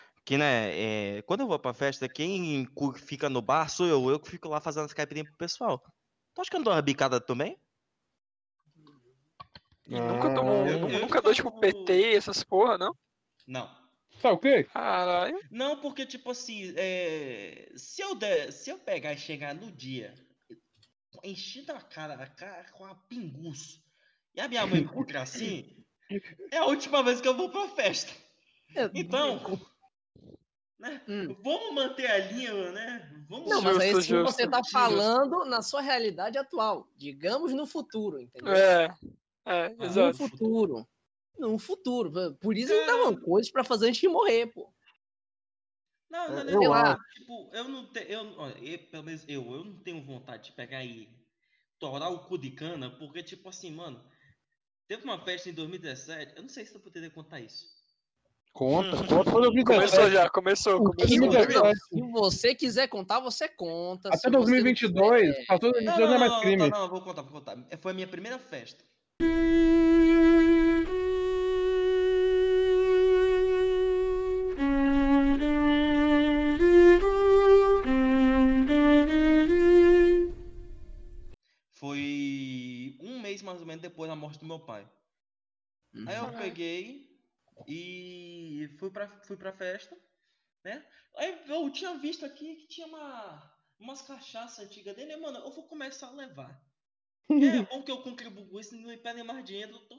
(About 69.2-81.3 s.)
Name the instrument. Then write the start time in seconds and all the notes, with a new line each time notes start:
viola
69.20 E4
70.86 F#4
74.56 C#4
75.39 D4
76.59 F4
77.00 G4
77.84 C4
78.68 D4
79.07 D#4
79.47 F4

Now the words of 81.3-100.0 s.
Foi um mês mais ou menos depois da morte do meu pai. Aí eu peguei e fui pra, fui pra festa, né? Aí eu tinha visto aqui que tinha uma, umas cachaças antigas dele, e, mano, eu vou começar a levar. E é bom que eu contribuo com isso, não me pedem mais dinheiro, eu tô